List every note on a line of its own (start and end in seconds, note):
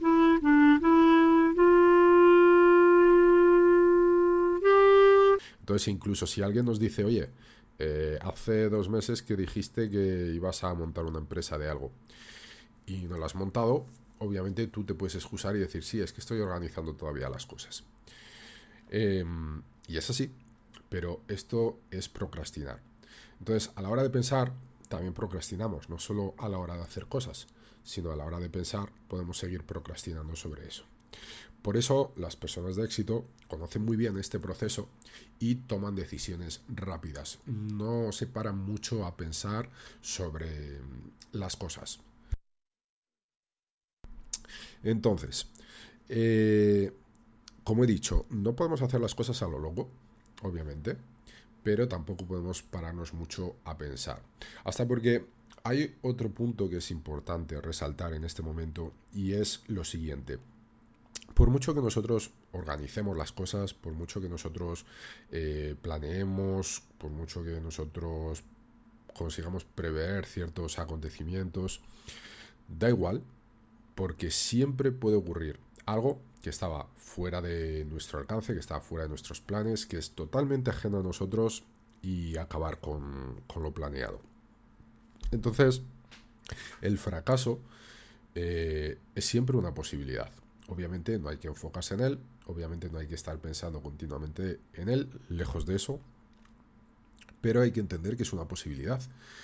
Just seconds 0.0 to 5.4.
0.00 0.38 E4
0.41 0.79 D4
0.80 1.54 E4
1.54 4.61 F4
4.61 5.38 G4